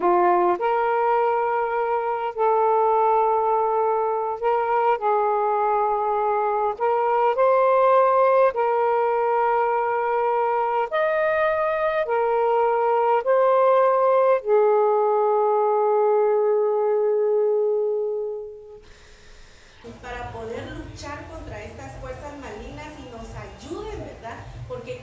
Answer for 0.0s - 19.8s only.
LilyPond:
\new Staff \with { instrumentName = "saxophone" } { \time 4/4 \tempo 4 = 102 f'4 ais'2. | a'2.~ a'8 ais'8~ | ais'8 gis'2. ais'8~ | ais'8 c''2 ais'4.~ |
ais'2~ ais'8 dis''4.~ | dis''8 ais'2 c''4.~ | c''8 gis'2.~ gis'8~ | gis'1 | }